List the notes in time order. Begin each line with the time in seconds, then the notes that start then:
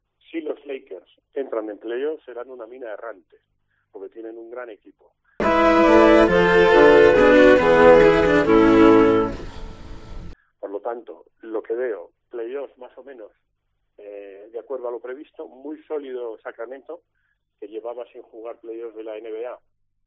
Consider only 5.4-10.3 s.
5.40 G#3 E4 B4 E5
5.82 A3 D5
6.26 F3 F4 A4 C5
6.70 D3 B4
7.13 B2 D4 G#4
7.37 F#4
7.57 E3 B3 G#4
8.02 E4
8.25 D4
8.44 A2 C#4 E4 A4